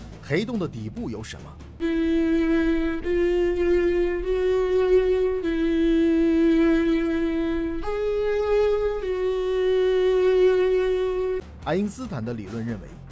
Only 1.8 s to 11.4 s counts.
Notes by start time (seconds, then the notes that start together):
1.80 E4
3.03 F4
4.23 F#4
5.42 E4
7.82 G#4
9.02 F#4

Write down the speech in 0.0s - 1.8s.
黑洞的底部有什么。